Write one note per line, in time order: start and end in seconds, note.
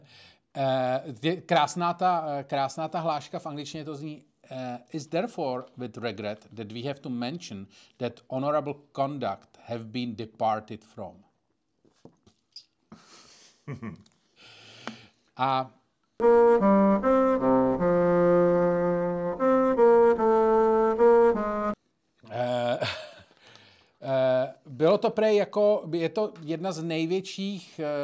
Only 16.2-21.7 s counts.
16.20 16.59 A#3
16.59 16.99 G3
17.02 17.38 C4
17.38 17.78 C3
17.78 19.36 F3
19.38 19.76 C4
19.76 20.15 A#3
20.17 20.96 A3
20.97 21.33 A#3
21.33 21.73 G#3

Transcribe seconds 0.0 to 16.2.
krásná, ta, eh, krásná ta hláška v angličtině to zní uh, is therefore with regret that we have to mention that honorable conduct have been departed from. A